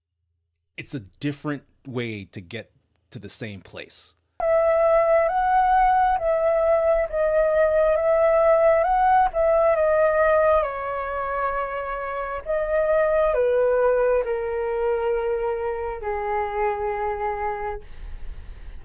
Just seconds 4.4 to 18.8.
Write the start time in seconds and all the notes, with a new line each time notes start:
4.40 E5
5.28 F#5
6.18 E5
7.09 D#5
7.96 E5
8.83 F#5
9.33 E5
9.75 D#5
10.62 C#5
12.45 D#5
13.34 B4
14.24 A#4
16.01 G#4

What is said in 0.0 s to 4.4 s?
it's a different way to get to the same place.